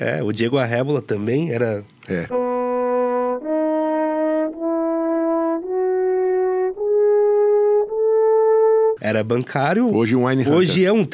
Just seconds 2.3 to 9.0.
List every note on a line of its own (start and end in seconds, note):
2.30 3.41 B3
3.41 4.52 D#4
4.52 5.62 E4
5.62 6.73 F#4
6.76 7.87 G#4
7.88 8.97 A4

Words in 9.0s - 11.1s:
era bancário. Hoje um Wine Hoje é um...